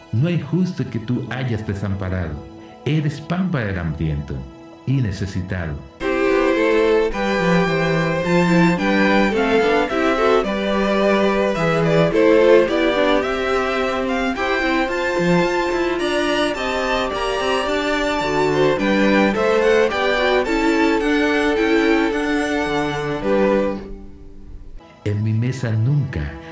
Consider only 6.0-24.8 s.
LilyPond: <<
  \new Staff \with { instrumentName = "violin" } { \time 4/4 \tempo 4 = 108 c''2 g''2 | a''4 g''4 f''4 e''4 | d''2 e''8 d''8 c''4 | d''4 e''4. f''8 g''4 |
a''2 ais''4 a''4 | ais''4 a''2 g''4 | e''8 fis''8 g''4 a''4 fis''4 | g''4 fis''2 b'4 | }
  \new Staff \with { instrumentName = "violin" } { \time 4/4 g'4 a'4 b'4 c''4~ | c''4 b'4 a'4 g'8 a'8 | b'2. a'4 | g'2. c''4~ |
c''2 d''4 dis''4 | d''2~ d''8 c''8 b'4 | c''4 d''4 a'2~ | a'2. g'4 | }
  \new Staff \with { instrumentName = "viola" } { \time 4/4 e'2 g'2 | f'8 e'8 d'4 c'8 d'8 e'8 fis'8 | g'2 gis'4 e'8 f'8 | e'8 d'8 c'2 g'8 e'8 |
f'2. g'4~ | g'2 fis'4 d'4 | a'4 g'8 fis'8 e'4 d'4 | e'4 d'2. | }
  \new Staff \with { instrumentName = "cello" } { \time 4/4 c'8 b8 a4 g8 f8 e4 | f4 g4 a8 b8 c'4 | g2 e4 a4 | b4 c'2 e'8 c'8 |
f'8 f8 f'8 e'8 d'4 c'4 | ais8 c'8 d'4 d4 g4 | a4 b4 cis'4 d'4 | cis'4 d'4 d4 g4 | }
>>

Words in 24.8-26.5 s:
En mi mesa nunca,